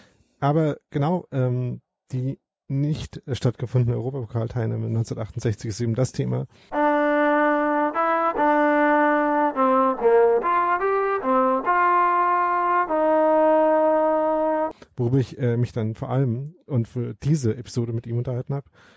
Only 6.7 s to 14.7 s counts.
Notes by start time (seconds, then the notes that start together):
6.73 D4
7.93 E4
8.36 D4
9.54 C4
10.00 A#3
10.42 F4
10.80 G4
11.22 C4
11.65 F4
12.88 D#4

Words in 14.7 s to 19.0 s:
worüber ich äh, mich dann vor allem und für diese Episode mit ihm unterhalten habe.